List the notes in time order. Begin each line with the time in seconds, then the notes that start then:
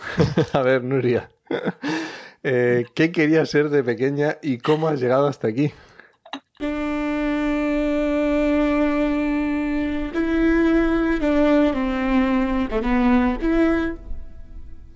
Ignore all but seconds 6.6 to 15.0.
6.60 D4
10.14 E4
11.21 D4
11.73 C4
12.71 A3
12.82 B3
13.41 E4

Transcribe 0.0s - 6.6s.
a ver, Nuria. Eh, ¿Qué querías ser de pequeña y cómo has llegado hasta aquí?